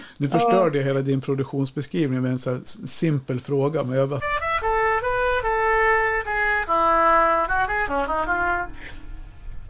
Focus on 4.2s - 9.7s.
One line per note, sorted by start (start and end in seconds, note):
4.20 4.40 D5
4.40 4.61 E5
4.61 5.02 A4
5.02 5.42 B4
5.42 6.24 A4
6.25 6.66 G#4
6.67 7.47 E4
7.47 7.67 F#4
7.67 7.88 G#4
7.88 8.07 C#4
8.07 8.26 D#4
8.26 8.67 F4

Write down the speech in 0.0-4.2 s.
Nu förstörde jag hela din produktionsbeskrivning med en så här simpel fråga, men jag var